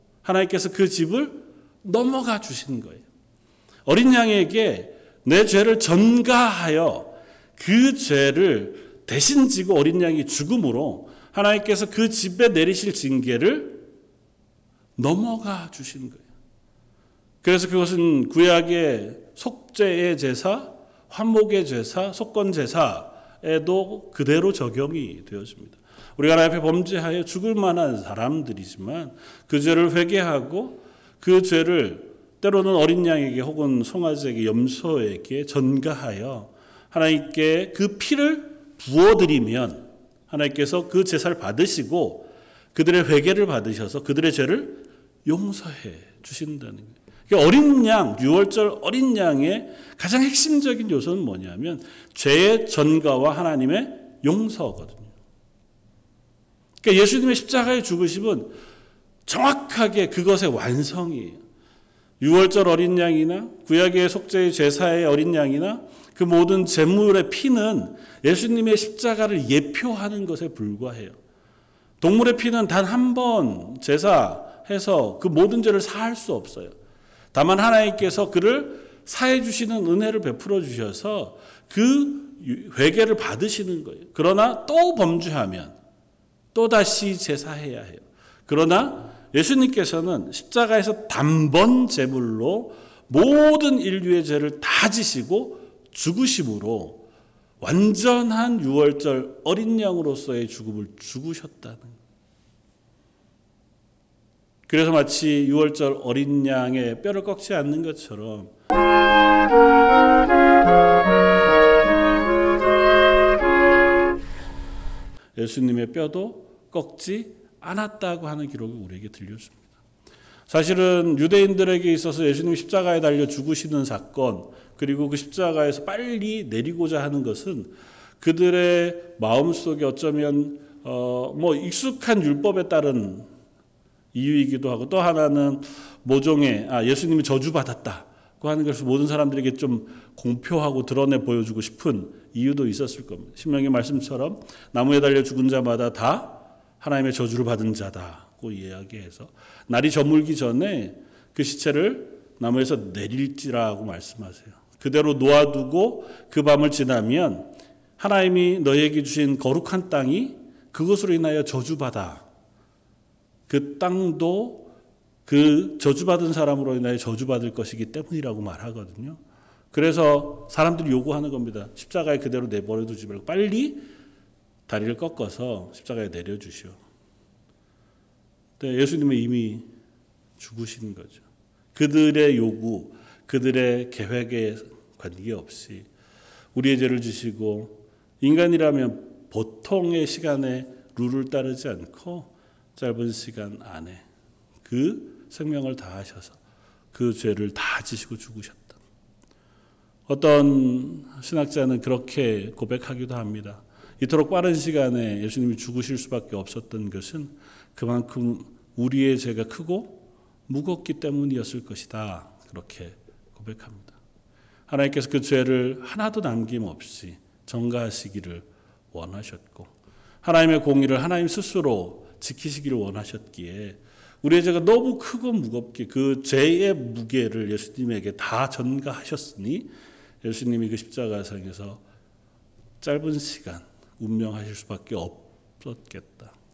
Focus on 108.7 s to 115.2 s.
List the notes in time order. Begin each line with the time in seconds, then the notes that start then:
108.70 G#3 F4 C5 G#5
109.08 D#4
109.48 A#3 C#4 A#4 F#5
109.87 C4 D#4
110.26 C#4 F4 G#4 F5
110.63 F3 G#4 C#5
111.03 F#3 A#4 D#5
111.45 D#3
111.83 G#3 D#4
112.21 F4 C#5
112.59 F#4 C5 D#5
113.39 C#3 F4 G#4 C#5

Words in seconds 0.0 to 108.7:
하나님께서 그 집을 넘어가 주신 거예요. 어린 양에게 내 죄를 전가하여 그 죄를 대신 지고 어린 양이 죽음으로 하나님께서 그 집에 내리실 징계를 넘어가 주신 거예요. 그래서 그것은 구약의 속죄의 제사, 환목의 제사, 속건 제사에도 그대로 적용이 되었습니다. 우리가 하나님 앞에 범죄하여 죽을 만한 사람들이지만 그 죄를 회개하고 그 죄를 때로는 어린 양에게 혹은 송아지에게 염소에게 전가하여 하나님께 그 피를 부어드리면 하나님께서 그 제사를 받으시고 그들의 회개를 받으셔서 그들의 죄를 용서해 주신다는 거예요. 그러니까 어린 양, 6월절 어린 양의 가장 핵심적인 요소는 뭐냐면 죄의 전가와 하나님의 용서거든요. 그러니까 예수님의 십자가의 죽으심은 정확하게 그것의 완성이에요. 6월절 어린 양이나 구약의 속죄의 제사의 어린 양이나 그 모든 제물의 피는 예수님의 십자가를 예표하는 것에 불과해요. 동물의 피는 단 한 번 제사해서 그 모든 죄를 사할 수 없어요. 다만 하나님께서 그를 사해 주시는 은혜를 베풀어 주셔서 그 회개를 받으시는 거예요. 그러나 또 범죄하면 또 다시 제사해야 해요. 그러나 예수님께서는 십자가에서 단번 제물로 모든 인류의 죄를 다 지시고 죽으심으로 완전한 유월절 어린 양으로서의 죽음을 죽으셨다는. 그래서 마치 유월절 어린 양의 뼈를 꺾지 않는 것처럼